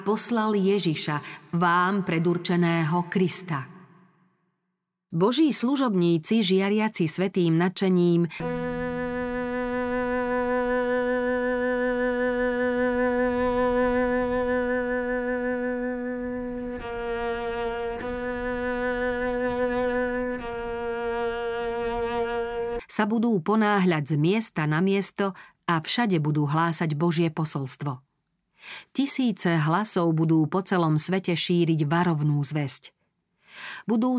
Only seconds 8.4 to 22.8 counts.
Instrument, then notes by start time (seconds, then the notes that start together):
cello
8.40 B3
16.79 A#3
18.01 B3
20.39 A#3